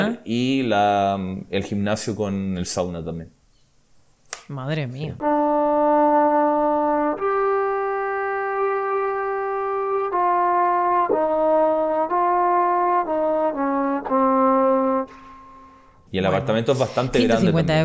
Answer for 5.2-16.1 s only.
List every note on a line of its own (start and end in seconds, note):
5.20 7.17 D4
7.17 10.11 G4
10.11 11.10 F4
11.12 12.09 D#4
12.09 13.06 F4
13.06 13.53 D#4
13.53 14.03 C#4
14.08 15.07 C4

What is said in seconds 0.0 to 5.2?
caminar y la, el gimnasio con el sauna también. Madre mía.